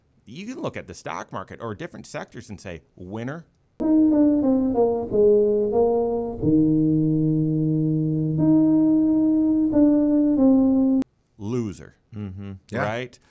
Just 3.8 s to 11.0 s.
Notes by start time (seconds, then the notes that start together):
3.80 D#4
4.11 D4
4.42 C4
4.74 A#3
5.11 G#3
5.72 A#3
6.42 D#3
8.38 D#4
9.72 D4
10.36 C4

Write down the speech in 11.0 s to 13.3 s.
loser, mm-hmm. Yeah. right?